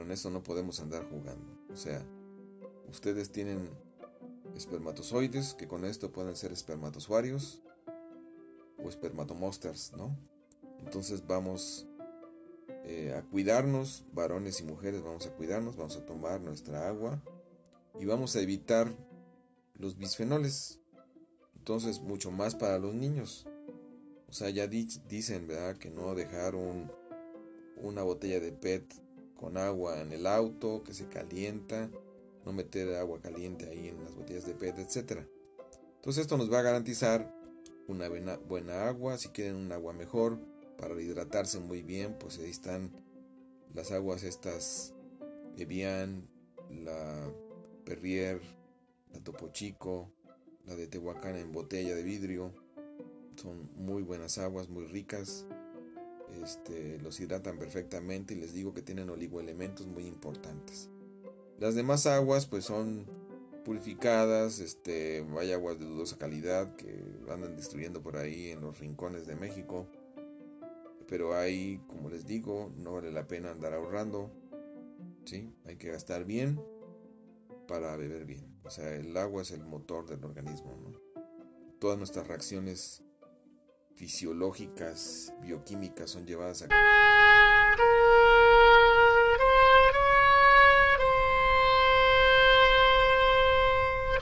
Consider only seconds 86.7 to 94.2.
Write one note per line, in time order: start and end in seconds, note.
86.70 87.77 G#4
87.78 89.38 A#4
89.38 89.92 C5
89.92 90.98 C#5
90.98 94.20 C5